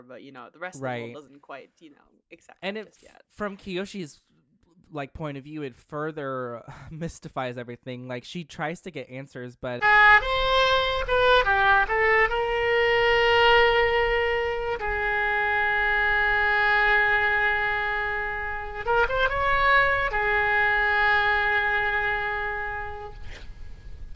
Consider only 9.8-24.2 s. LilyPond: \new Staff \with { instrumentName = "oboe" } { \time 4/4 \tempo 4 = 144 gis'4 c''2 b'4 | g'4 a'4 ais'2~ | ais'1 | gis'1~ |
gis'1~ | gis'4.~ gis'16 ais'8 c''8 cis''4~ cis''16~ | cis''8. gis'2.~ gis'16~ | gis'1 | }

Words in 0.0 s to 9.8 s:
But you know the rest of the Right. world doesn't quite you know accept and it yet. from Kyoshi's like point of view it further mystifies everything like she tries to get answers but